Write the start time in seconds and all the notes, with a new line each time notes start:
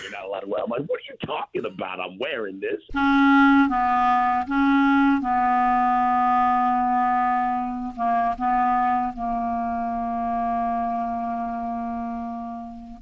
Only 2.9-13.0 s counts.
2.94 C#4
3.69 B3
4.47 C#4
5.21 B3
7.96 A#3
8.38 B3
9.13 A#3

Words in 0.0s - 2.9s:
You're not allowed to wear it. I'm like, What are you talking about? I'm wearing this.